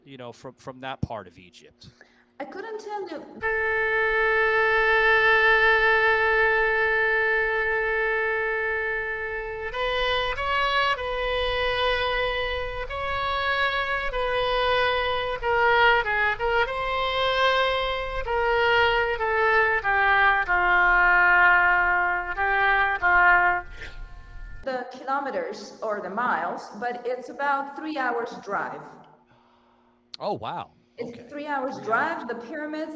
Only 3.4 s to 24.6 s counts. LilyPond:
\new Staff \with { instrumentName = "oboe" } { \time 4/4 \tempo 4 = 95 a'1~ | a'1~ | a'2 b'4 cis''4 | b'2. cis''4~ |
cis''4 b'2 ais'4 | gis'8 ais'8 c''2~ c''8 ais'8~ | ais'4 a'4 g'4 f'4~ | f'2 g'4 f'4 | }